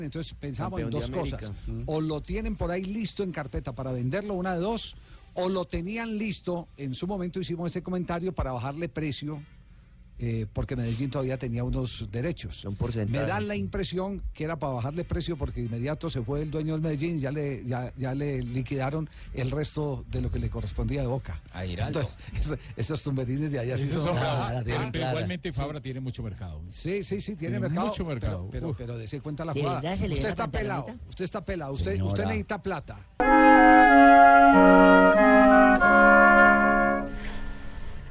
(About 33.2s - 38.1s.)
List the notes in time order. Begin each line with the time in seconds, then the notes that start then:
33.20 C4 G#4 G#5
33.26 D#4
33.56 F#5
33.85 C#4 F5
34.52 F#3 A#4 D#5
35.13 G#3 C4 G#4
35.50 F#4
35.78 C#3 G#3 F4 C#5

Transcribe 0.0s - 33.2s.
Entonces pensamos en dos cosas. Mm. O lo tienen por ahí listo en carpeta para venderlo, una de dos, o lo tenían listo, en su momento hicimos ese comentario para bajarle precio, eh, porque Medellín todavía tenía unos derechos. Me da la impresión que era para bajarle precio porque de inmediato se fue el dueño del Medellín, ya le, ya, ya le liquidaron el resto de lo que le correspondía de Boca. A Giraldo. Entonces, esos, esos tumberines de allá sí son Pero clara. igualmente Fabra tiene mucho mercado. Sí, sí, sí, tiene, Tiene mercado. mucho mercado. Pero, pero, pero dese cuenta la ¿De jugada. Usted está pelado, usted está pelado, usted, usted necesita plata,